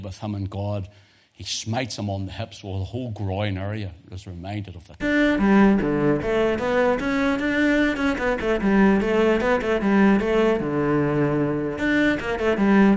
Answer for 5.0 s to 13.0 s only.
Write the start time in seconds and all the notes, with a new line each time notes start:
5.00 D4
5.38 G3
5.81 D3
6.21 A3
6.58 B3
6.99 C#4
7.39 D4
7.96 C#4
8.18 B3
8.40 A3
8.61 G3
9.01 A3
9.41 B3
9.61 A3
9.81 G3
10.20 A3
10.60 D3
11.78 D4
12.20 A#3
12.39 A3
12.57 G3